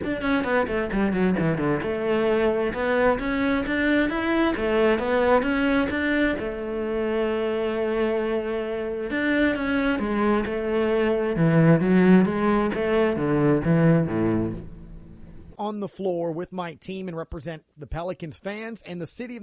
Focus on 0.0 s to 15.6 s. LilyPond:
\new Staff \with { instrumentName = "cello" } { \time 4/4 \tempo 4 = 132 d'8 cis'8 b8 a8 g8 fis8 e8 d8 | a2 b4 cis'4 | d'4 e'4 a4 b4 | cis'4 d'4 a2~ |
a1 | d'4 cis'4 gis4 a4~ | a4 e4 fis4 gis4 | a4 d4 e4 a,4 | }